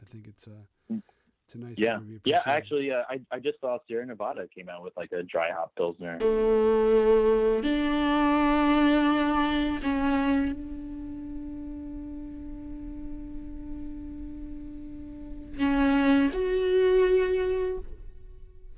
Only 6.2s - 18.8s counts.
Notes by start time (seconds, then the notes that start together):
6.20 A3
7.63 D4
9.82 C#4
10.52 D4
15.58 C#4
16.33 F#4